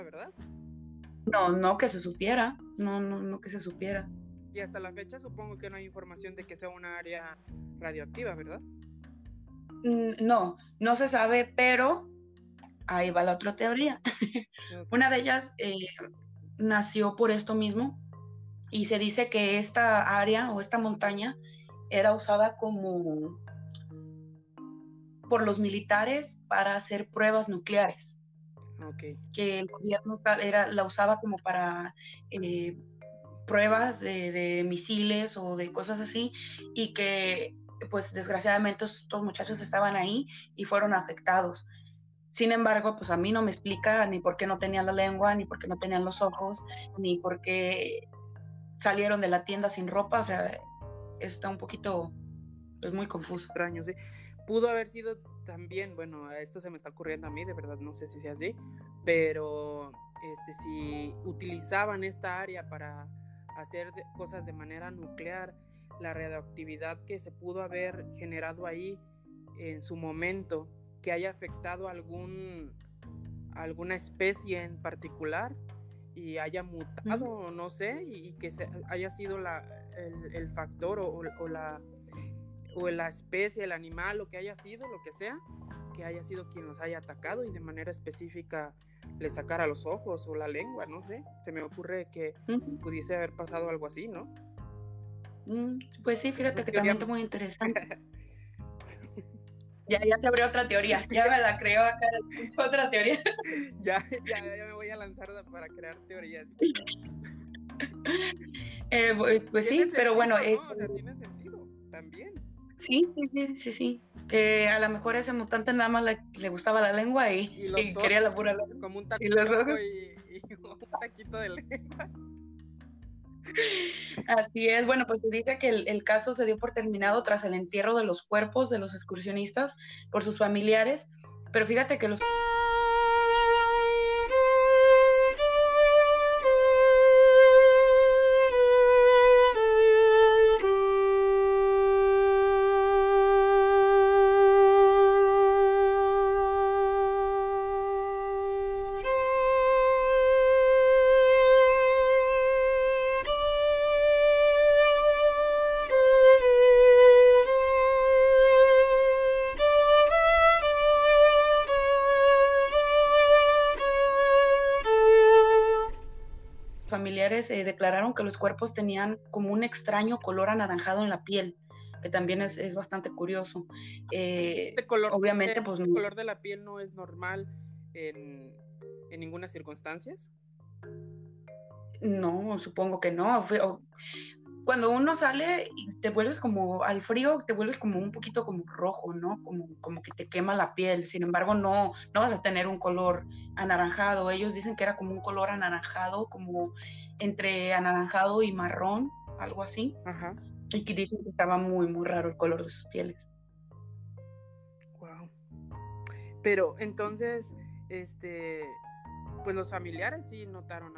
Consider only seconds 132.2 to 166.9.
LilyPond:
\new Staff \with { instrumentName = "violin" } { \time 4/4 \tempo 4 = 57 ais'2 c''4 d''4 | c''2 b'4 a'4 | g'1~ | g'1 |
c''1 | d''2~ d''8 c''8 b'4 | c''2 d''8 e''8 d''4 | cis''4 d''4 cis''4 a'4 | }